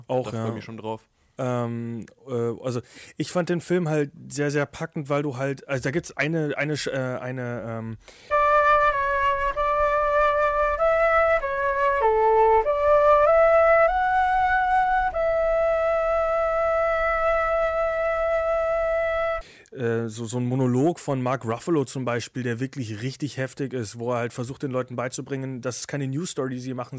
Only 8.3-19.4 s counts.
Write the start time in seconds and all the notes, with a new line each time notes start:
8.30 D5
8.91 C#5
9.55 D5
10.77 E5
11.40 C#5
12.01 A4
12.64 D5
13.26 E5
13.87 F#5
15.12 E5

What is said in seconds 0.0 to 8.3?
Auch, da ja. freue ich mich schon drauf. Ähm, äh, also ich fand den Film halt sehr, sehr packend, weil du halt, also da gibt's eine, eine, äh, eine ähm,